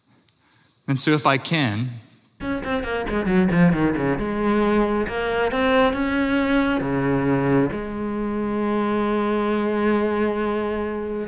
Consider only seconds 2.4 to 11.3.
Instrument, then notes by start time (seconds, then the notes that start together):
cello
2.40 C#4
2.64 C4
2.83 A#3
3.09 G#3
3.26 F#3
3.51 F3
3.73 D#3
3.96 C#3
4.18 G#3
5.07 A#3
5.51 C4
5.93 C#4
6.80 C#3
7.72 G#3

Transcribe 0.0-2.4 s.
And so, if I can,